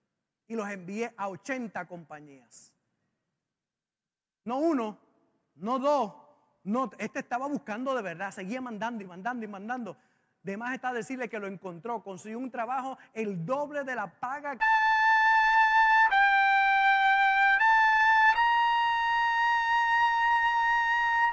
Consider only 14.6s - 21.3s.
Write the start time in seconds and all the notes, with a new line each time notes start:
14.60 A5
16.10 G5
17.59 A5
18.35 A#5